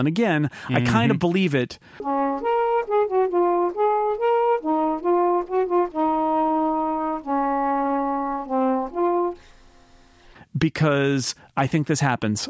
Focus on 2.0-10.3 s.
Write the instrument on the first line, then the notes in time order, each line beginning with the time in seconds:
saxophone
2.00 C#4
2.41 A#4
2.87 G#4
3.07 F#4
3.28 F4
3.74 G#4
4.17 A#4
4.60 D#4
5.00 F4
5.47 F#4
5.66 F4
5.91 D#4
7.21 C#4
8.46 C4
8.91 F4